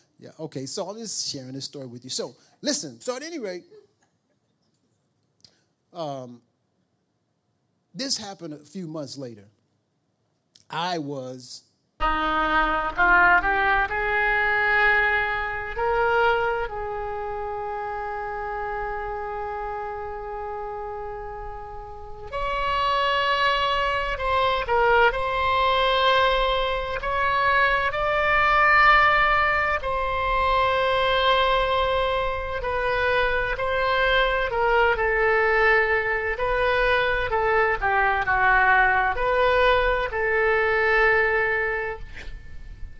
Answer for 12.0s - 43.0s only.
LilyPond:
\new Staff \with { instrumentName = "oboe" } { \time 4/4 \tempo 4 = 64 dis'4 f'8 g'8 gis'2 | ais'4 gis'2.~ | gis'2. cis''4~ | cis''4 c''8 ais'8 c''2 |
cis''4 d''2 c''4~ | c''2 b'4 c''4 | ais'8 a'4. b'4 a'8 g'8 | fis'4 b'4 a'2 | }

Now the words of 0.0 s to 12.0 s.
Yeah, okay. So I'm just sharing this story with you. So listen. So at any rate, um, this happened a few months later. I was